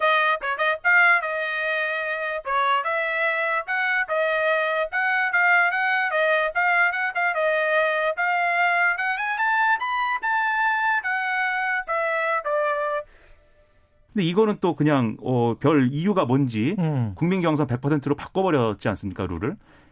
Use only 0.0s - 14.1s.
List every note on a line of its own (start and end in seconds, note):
0.00 0.40 D#5
0.41 0.57 C#5
0.57 0.78 D#5
0.83 1.21 F5
1.21 2.43 D#5
2.44 2.84 C#5
2.84 3.65 E5
3.66 4.07 F#5
4.08 4.90 D#5
4.91 5.32 F#5
5.32 5.71 F5
5.71 6.10 F#5
6.10 6.51 D#5
6.54 6.92 F5
6.92 7.12 F#5
7.14 7.34 F5
7.34 8.16 D#5
8.16 8.97 F5
8.97 9.17 F#5
9.17 9.38 G#5
9.38 9.78 A5
9.79 10.20 B5
10.22 11.03 A5
11.03 11.85 F#5
11.87 12.44 E5
12.44 13.05 D5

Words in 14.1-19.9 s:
근데 이거는 또 그냥 어, 별 이유가 뭔지 음. 국민 경선 100%로 바꿔버렸지 않습니까 룰을?